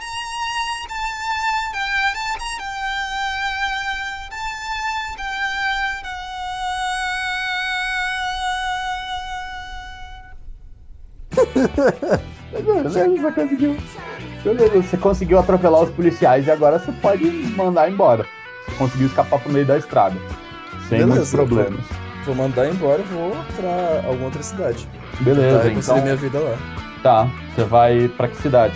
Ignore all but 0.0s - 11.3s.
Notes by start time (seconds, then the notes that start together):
0.00 A#5
0.88 A5
1.73 G5
2.14 A5
2.39 A#5
2.58 G5
4.30 A5
5.17 G5
6.03 F#5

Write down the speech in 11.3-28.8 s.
Você conseguiu. Beleza, você conseguiu atropelar os policiais e agora você pode mandar embora. Você conseguiu escapar pro meio da estrada. Sem Beleza, muitos problemas. Vou mandar embora e vou pra alguma outra cidade. Beleza, reconstruir então. minha vida lá. Tá, você vai pra que cidade?